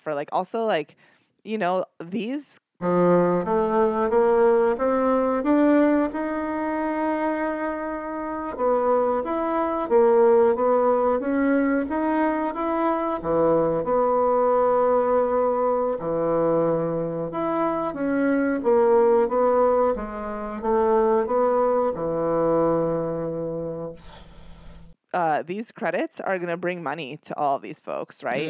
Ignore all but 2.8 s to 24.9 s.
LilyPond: \new Staff \with { instrumentName = "bassoon" } { \time 4/4 \tempo 4 = 91 f4 a4 ais4 c'4 | d'4 dis'2.~ | dis'8. b4 e'4 ais4 b16~ | b8. cis'4 dis'4 e'4 e16~ |
e8. b2.~ b16 | e2 e'4 cis'4 | ais4 b4 gis4 a4 | b4 e2. | }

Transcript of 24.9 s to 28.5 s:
uh these credits are going to bring money to all of these folks, right?